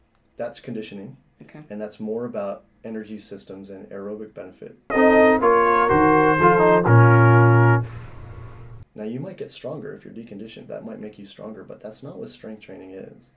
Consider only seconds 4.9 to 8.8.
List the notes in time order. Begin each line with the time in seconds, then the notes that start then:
4.90 C4 D#4 A4 D#5
5.40 A#3 F4 A#4 C#5
5.88 D#3 F#4 C5
6.38 F3 F4 A4
6.58 D#4
6.86 A#2 C#4 F4 A#4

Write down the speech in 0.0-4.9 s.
That's conditioning Okay. and that's more about energy systems and aerobic benefit.